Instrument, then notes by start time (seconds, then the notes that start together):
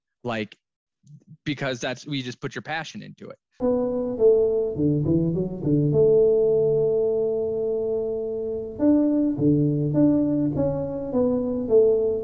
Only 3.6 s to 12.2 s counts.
tuba
3.60 B3
4.18 A3
4.75 D3
5.05 E3
5.34 F#3
5.63 D3
5.92 A3
8.78 D4
9.37 D3
9.93 D4
10.55 C#4
11.12 B3
11.68 A3